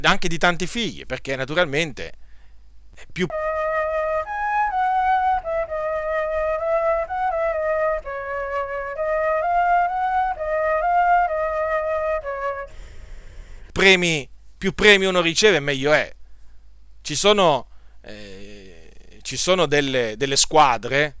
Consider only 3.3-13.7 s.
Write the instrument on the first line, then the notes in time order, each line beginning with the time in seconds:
flute
3.30 D#5
4.25 G#5
4.70 F#5
5.43 E5
5.67 D#5
6.58 E5
7.07 F#5
7.30 E5
7.53 D#5
8.04 C#5
8.95 D#5
9.41 F5
9.87 F#5
10.36 D#5
10.81 F5
11.27 D#5
12.22 C#5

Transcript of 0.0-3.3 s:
anche di tanti figli, perché naturalmente più